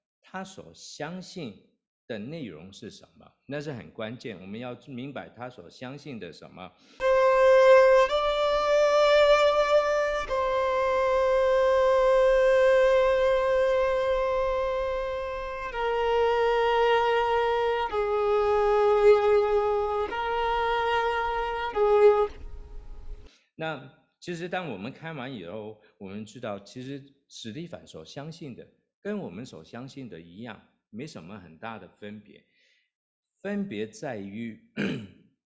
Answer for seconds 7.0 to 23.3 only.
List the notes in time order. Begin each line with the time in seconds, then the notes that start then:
7.00 C5
8.09 D5
10.28 C5
15.72 A#4
17.89 G#4
20.10 A#4
21.73 G#4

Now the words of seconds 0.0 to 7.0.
他所相信的内容是什么？那是很关键，我们要明白他所相信的什么。